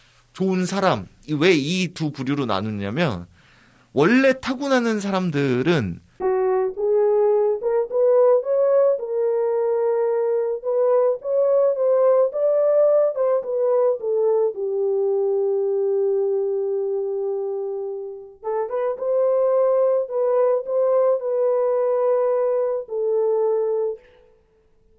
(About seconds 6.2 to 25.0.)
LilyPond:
\new Staff \with { instrumentName = "horn" } { \time 4/4 \tempo 4 = 108 fis'4 gis'4. ais'8 b'4 | cis''4 ais'2. | b'4 cis''4 c''4 d''4~ | d''8 c''8 b'4 a'4 g'4~ |
g'1~ | g'2 a'8 b'8 c''4~ | c''4 b'4 c''4 b'4~ | b'2 a'2 | }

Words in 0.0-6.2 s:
좋은 사람 왜 이 두 부류로 나누냐면 원래 타고나는 사람들은